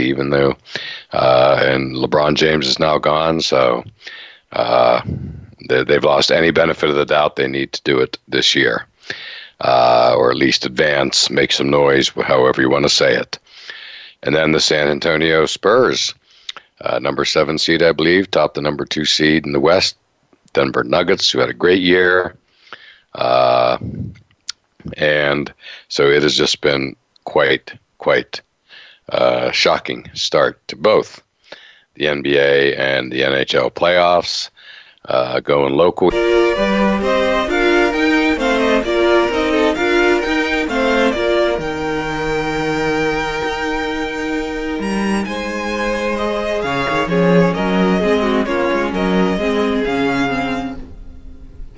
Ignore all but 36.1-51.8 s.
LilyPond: <<
  \new Staff \with { instrumentName = "violin" } { \time 4/4 \tempo 4 = 131 d''2 dis''4 f''4 | g''4 f''8 dis''8 d''4 dis''4 | f''4 g''4 f''4 d''4 | g''1~ |
g''2. ais''4 | gis''2 dis''4 f''4 | cis''4 dis''2 cis''4 | dis''2 f''2 | }
  \new Staff \with { instrumentName = "violin" } { \time 4/4 ais'4 b'4 c''4 ais'4~ | ais'4 c''4 ais'4. a'8 | ais'2 c''4 ais'4~ | ais'1~ |
ais'1 | c''2. cis''4 | gis'4 ais'4 gis'8 fis'8 f'4 | ais'4 gis'2. | }
  \new Staff \with { instrumentName = "viola" } { \time 4/4 f'4 g'2 f'4 | dis'4 c'4 f'4 dis'4 | f'4 dis'4 c'4 f'4 | dis'1~ |
dis'1~ | dis'2 gis'2 | cis'2 c'4 cis'4~ | cis'4 c'4 cis'4 c'4 | }
  \new Staff \with { instrumentName = "cello" } { \time 4/4 ais4 g4 c'4 d'4 | dis'4 a4 ais4 c'4 | d'4 dis'4 a4 ais4 | dis1 |
dis'2. g4 | gis2. cis8 dis8 | f4 fis4 gis4 ais8 gis8 | fis4 gis4 cis2 | }
>>